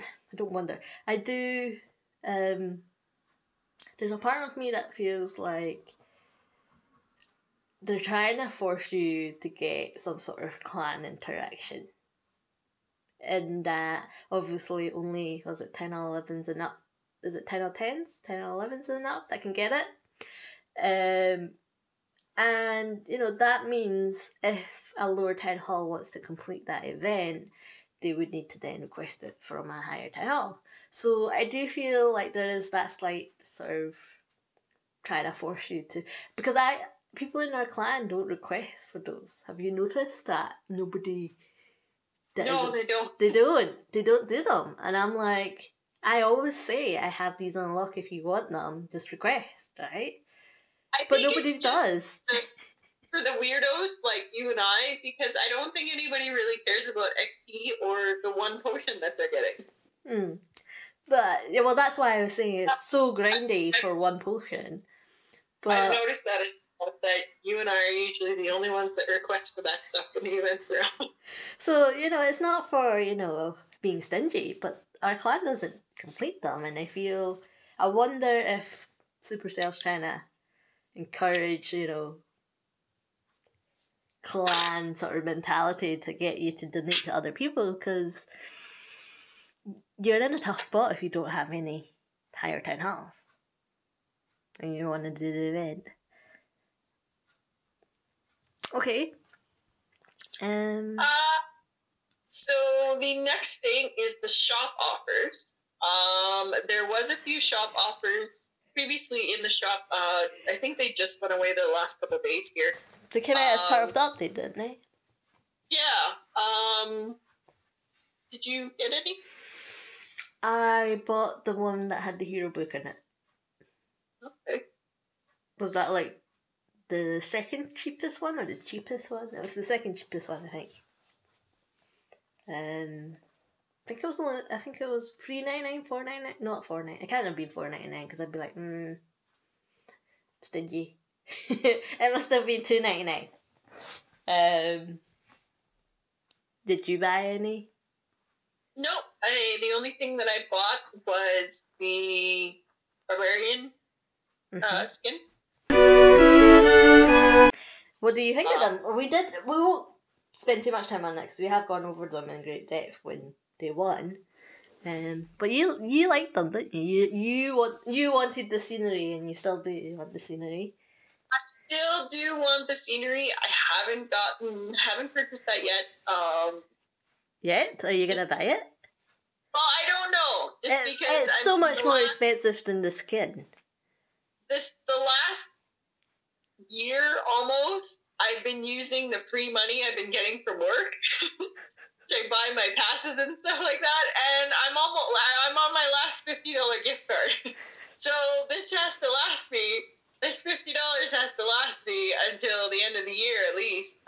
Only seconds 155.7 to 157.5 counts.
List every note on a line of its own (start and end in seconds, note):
155.70 156.15 B3
155.70 156.18 F#4
155.70 156.39 B4
155.70 156.16 D5
156.17 156.62 C#4
156.17 156.62 E4
156.17 156.63 E5
156.39 157.07 A4
156.62 157.07 D4
156.62 157.50 D4
156.62 157.07 F#5
157.07 157.50 B3
157.07 157.50 B4
157.07 157.50 G#5